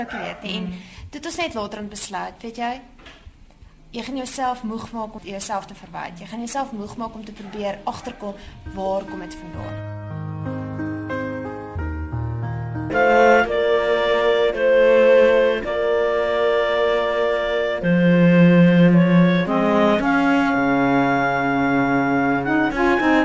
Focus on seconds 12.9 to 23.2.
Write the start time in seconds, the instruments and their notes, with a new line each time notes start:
12.90 cello A3, saxophone F4, horn C5, clarinet F5
13.44 cello A#3, horn A#4, clarinet D5
14.53 cello A3, clarinet C5, horn C5
15.63 cello A#3, horn A#4, clarinet D5
17.81 cello F3, horn G#4, clarinet C5
18.93 clarinet C#5
19.44 cello G#3, saxophone C4, clarinet D#5
19.98 saxophone C#4, cello C#4, clarinet F5
20.55 cello C#3
22.43 saxophone D#4, clarinet F#5
22.71 cello C#4, saxophone F4, clarinet G#5
22.99 cello C4, saxophone D#4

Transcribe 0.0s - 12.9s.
ook weet nie. En dit mm. ons net later in besluit, weet jy? Jy gaan jouself moeg maak om jouself te verwyd. Jy gaan jouself moeg maak om te probeer agterkom waar kom dit vandaan?